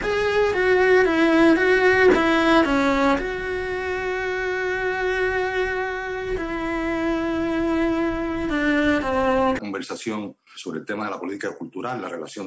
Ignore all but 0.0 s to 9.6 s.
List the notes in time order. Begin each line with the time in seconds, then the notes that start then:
0.02 G#4
0.54 F#4
1.05 E4
1.56 F#4
2.14 E4
2.64 C#4
3.18 F#4
6.37 E4
8.49 D4
9.02 C4